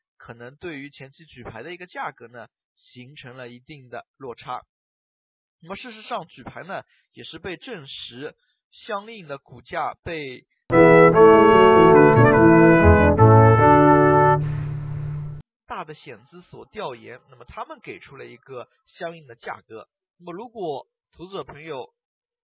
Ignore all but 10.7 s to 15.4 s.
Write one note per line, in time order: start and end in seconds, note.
10.70 11.12 E3
10.70 11.11 B3
10.70 11.14 G#4
10.70 11.12 E5
11.12 11.33 A3
11.12 12.77 A3
11.12 11.53 E4
11.12 11.94 C#5
11.33 11.51 G#3
11.51 11.71 F#3
11.51 12.14 F#4
11.75 11.91 E3
11.91 12.11 D3
11.91 12.14 B4
12.15 12.36 B2
12.15 12.37 D4
12.15 12.24 C#5
12.24 12.32 D5
12.32 12.77 E3
12.32 12.98 E4
12.32 13.14 B4
12.79 13.18 E2
12.79 13.16 G#3
12.98 13.16 D4
13.16 13.58 A2
13.16 13.58 A3
13.16 13.57 C#4
13.16 14.41 A4
13.58 14.40 D3
13.58 14.40 D4
13.58 14.41 F#4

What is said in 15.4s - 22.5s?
大的险资所调研，那么他们给出了一个相应的价格。那么如果投资者朋友